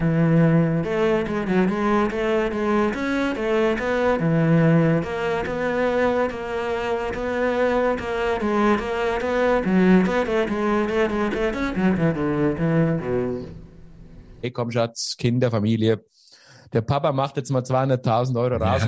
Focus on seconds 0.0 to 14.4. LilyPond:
\new Staff \with { instrumentName = "cello" } { \time 4/4 \tempo 4 = 143 e2 a4 gis8 fis8 | gis4 a4 gis4 cis'4 | a4 b4 e2 | ais4 b2 ais4~ |
ais4 b2 ais4 | gis4 ais4 b4 fis4 | b8 a8 gis4 a8 gis8 a8 cis'8 | fis8 e8 d4 e4 b,4 | }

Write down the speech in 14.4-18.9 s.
hey, komm Schatz, Kinder, Familie, der Papa macht jetzt mal 200.000 Euro raus ja.